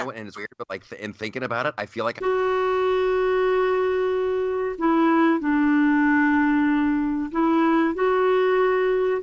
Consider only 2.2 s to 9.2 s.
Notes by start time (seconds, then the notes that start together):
2.20 F#4
4.78 E4
5.39 D4
7.31 E4
7.94 F#4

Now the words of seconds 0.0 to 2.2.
know what? And it's weird, but like, th- in thinking about it, I feel like